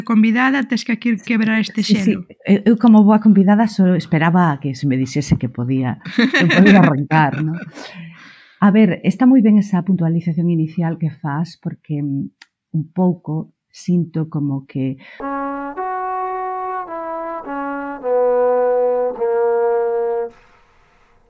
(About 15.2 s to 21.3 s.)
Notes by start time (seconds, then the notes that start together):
15.20 C#4
15.76 F#4
16.87 E4
17.45 C#4
18.01 B3
19.17 A#3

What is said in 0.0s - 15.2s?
convidada, tes que aquí quebrar este xelo. Sí, sí. Eu como boa convidada só esperaba que se me dixese que podía, que podía arrancar, ¿no? A ver, está moi ben esa puntualización inicial que fas porque mm, un pouco Sinto como que